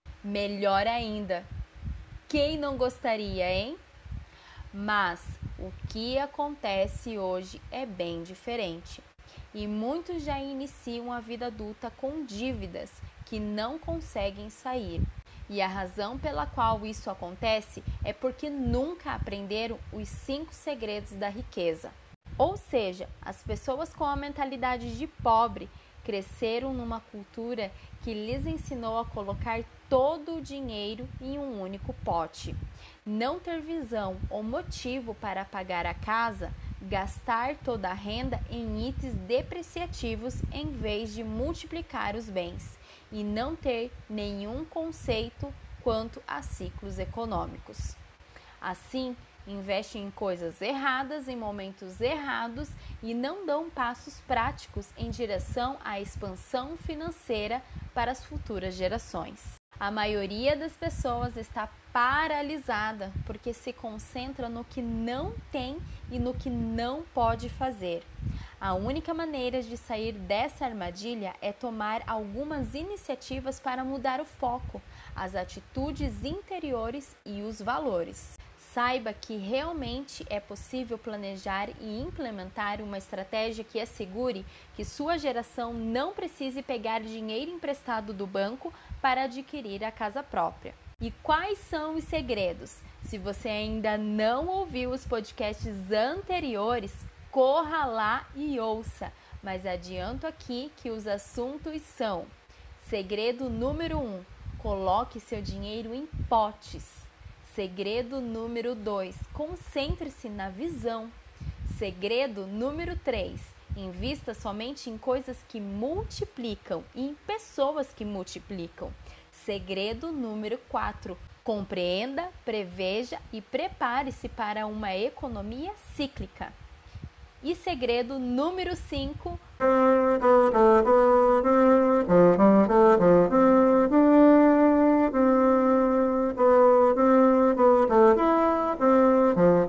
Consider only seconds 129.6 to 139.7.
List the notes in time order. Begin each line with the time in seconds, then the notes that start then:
129.60 C4
130.20 B3
130.52 A3
130.84 B3
131.43 C4
132.07 F3
132.37 G3
132.67 A3
132.98 F3
133.29 C4
133.89 D4
135.11 C4
136.36 B3
136.95 C4
137.56 B3
137.88 A3
138.15 E4
138.79 C4
139.35 F3